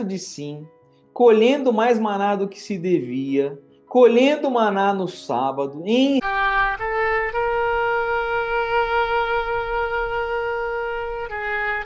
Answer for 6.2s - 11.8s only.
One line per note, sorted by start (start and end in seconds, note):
6.21 6.77 G4
6.79 7.33 A4
7.33 11.29 A#4
11.29 11.85 G#4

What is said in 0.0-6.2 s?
de Sim, colhendo mais maná do que se devia, colhendo maná no sábado, em